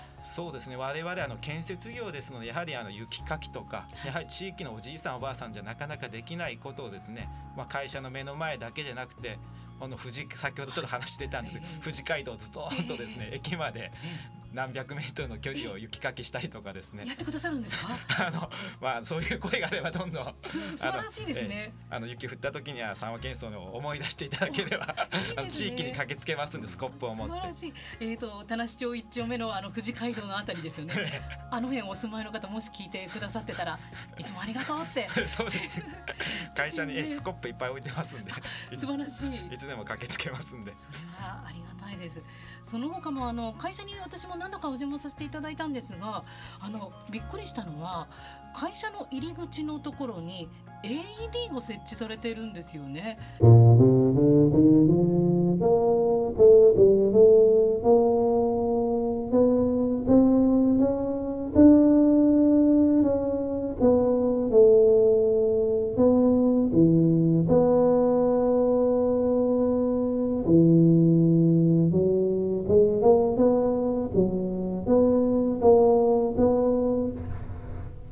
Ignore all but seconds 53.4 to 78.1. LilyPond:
\new Staff \with { instrumentName = "tuba" } { \time 4/4 \tempo 4 = 81 ais,8 c8 d8 dis8 f4 ais4 | a8 g8 a4 ais2 | b4 c'4 cis'4 d'4~ | d'4 cis'4 b4 a4~ |
a4 b4 e4 b4~ | b2. e4~ | e4 fis4 gis8 ais8 b4 | fis4 b4 ais4 b4 | }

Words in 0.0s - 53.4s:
そうですね。我々あの建設業ですのでやはりあの雪かきとかやはり地域のおじいさんおばあさんじゃなかなかできないことをですね、まあ、会社の目の前だけじゃなくてこの富士先ほどちょっと話してたんですが富士街道ずっととですね駅まで何百メートルの距離を雪かきしたりとかですね。やってくださるんですか？あのまあそういう声があればどんどん素晴らしいですね。あの雪降った時には三和県層を思い出していただければね、地域に駆けつけますんでスコップを持って。素晴らしい。えっ、ー、と田無町一丁目のあの富士街道のあたりですよね。あの辺お住まいの方もし聞いてくださってたらいつもありがとうって。そうです。会社にスコップいっぱい置いてますんで。素晴らしい。いつでも駆けつけますんで。それはありがたいです。その他もあの会社に私も何度かお邪魔させてていただいたんですがあのびっくりしたのは会社の入り口のところに AED が設置されてるんですよね。